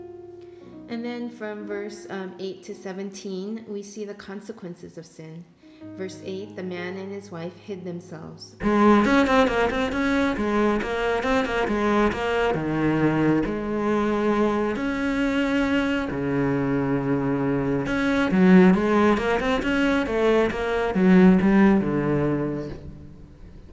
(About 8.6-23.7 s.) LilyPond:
\new Staff \with { instrumentName = "cello" } { \time 4/4 \tempo 4 = 136 gis4 cis'8 c'8 ais8 c'8 cis'4 | gis4 ais4 c'8 ais8 gis4 | ais4 dis2 gis4~ | gis2 cis'2~ |
cis'4 cis2.~ | cis4 cis'4 fis4 gis4 | ais8 c'8 cis'4 a4 ais4 | fis4 g4 d2 | }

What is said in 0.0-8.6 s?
And then from verse um, 8 to 17, we see the consequences of sin. Verse 8, the man and his wife hid themselves.